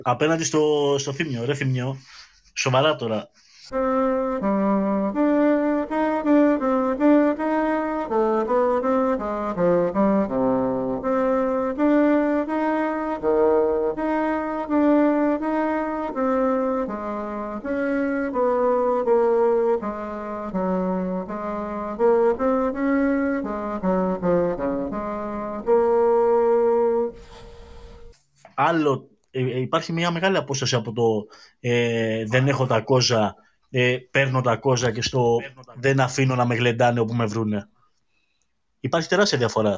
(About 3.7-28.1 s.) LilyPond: \new Staff \with { instrumentName = "bassoon" } { \time 4/4 \tempo 4 = 82 c'4 g4 d'4 dis'8 d'8 | c'8 d'8 dis'4 a8 b8 c'8 gis8 | f8 g8 c4 c'4 d'4 | dis'4 dis4 dis'4 d'4 |
dis'4 c'4 gis4 cis'4 | b4 ais4 gis4 fis4 | gis4 ais8 c'8 cis'4 gis8 fis8 | f8 cis8 gis4 ais2 | }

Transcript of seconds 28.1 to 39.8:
Άλλο, ε, ε, υπάρχει μια μεγάλη απόσταση από το ε, δεν έχω τα κόζα, ε, παίρνω τα κόζα και στο δεν αφήνω να με γλεντάνε όπου με βρούνε. Υπάρχει τεράστια διαφορά.